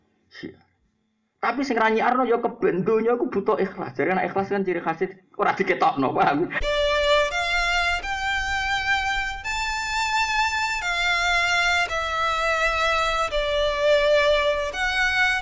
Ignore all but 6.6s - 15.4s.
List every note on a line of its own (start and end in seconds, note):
6.62 7.31 D5
7.31 8.01 F5
8.02 9.44 G5
9.44 10.81 A5
10.81 11.87 F5
11.89 13.30 E5
13.31 14.72 D5
14.73 15.41 F#5